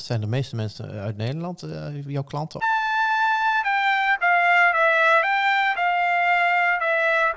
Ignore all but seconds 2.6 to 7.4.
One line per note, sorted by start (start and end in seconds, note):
2.60 3.64 A5
3.64 4.16 G5
4.21 4.73 F5
4.73 5.23 E5
5.23 5.75 G5
5.76 6.80 F5
6.80 7.32 E5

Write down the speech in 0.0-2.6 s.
Zijn de meeste mensen uit Nederland eh, jouw klanten?